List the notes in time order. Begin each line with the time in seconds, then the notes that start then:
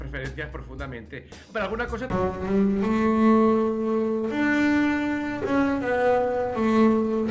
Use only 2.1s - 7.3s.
2.10 F#3
2.45 G3
2.82 A3
4.30 D4
5.44 C#4
5.81 B3
6.55 A3